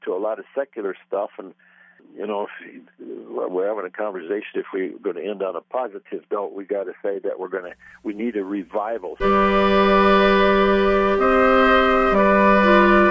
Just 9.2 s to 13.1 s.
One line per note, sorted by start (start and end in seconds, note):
9.20 11.17 G3
9.20 12.62 G4
9.20 11.17 B4
9.20 11.18 D5
11.17 12.11 C4
11.17 12.17 C5
11.17 12.14 D#5
12.11 13.09 G3
12.11 13.10 D5
12.17 13.10 B4
12.63 13.10 F4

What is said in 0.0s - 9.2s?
to a lot of secular stuff. And you know, if we're having a conversation, if we're going to end on a positive note, we got to say that we're going to we need a revival.